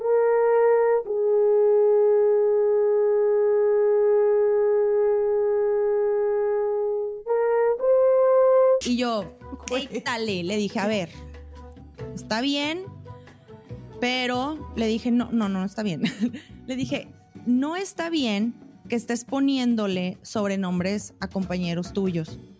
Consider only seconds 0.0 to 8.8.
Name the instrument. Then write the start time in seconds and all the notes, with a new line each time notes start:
horn
0.00 A#4
1.05 G#4
7.26 A#4
7.79 C5